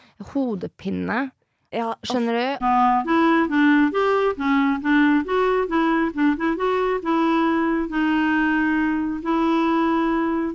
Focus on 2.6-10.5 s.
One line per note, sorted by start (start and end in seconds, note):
2.60 3.04 B3
3.04 3.48 E4
3.48 3.91 D4
3.91 4.35 G4
4.36 4.80 C#4
4.81 5.24 D4
5.24 5.67 F#4
5.67 6.11 E4
6.14 6.36 D4
6.37 6.56 E4
6.56 7.00 F#4
7.02 7.88 E4
7.88 9.21 D#4
9.22 10.54 E4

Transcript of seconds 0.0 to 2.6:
hodepine, Ja, skjønner du?